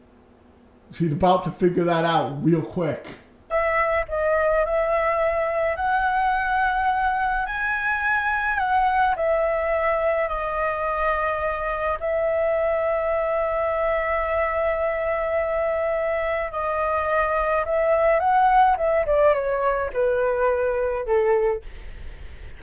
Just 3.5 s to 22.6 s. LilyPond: \new Staff \with { instrumentName = "flute" } { \time 4/4 \tempo 4 = 106 e''4 dis''4 e''2 | fis''2. gis''4~ | gis''4 fis''4 e''2 | dis''2. e''4~ |
e''1~ | e''2. dis''4~ | dis''4 e''4 fis''4 e''8 d''8 | cis''4 b'2 a'4 | }